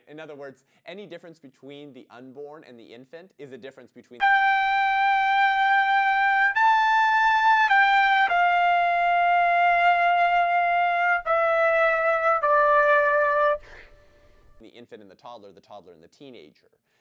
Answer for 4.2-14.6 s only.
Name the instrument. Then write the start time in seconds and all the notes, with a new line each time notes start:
trumpet
4.20 G5
6.55 A5
7.69 G5
8.29 F5
11.25 E5
12.41 D5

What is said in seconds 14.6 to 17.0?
the infant and the toddler, the toddler and the teenager.